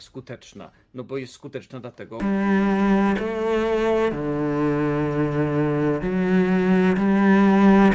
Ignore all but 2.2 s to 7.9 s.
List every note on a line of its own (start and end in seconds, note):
2.20 3.15 G3
3.18 4.11 A3
4.11 6.01 D3
6.01 6.96 F#3
6.97 7.92 G3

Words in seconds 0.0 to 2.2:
skuteczna. No bo jest skuteczna dlatego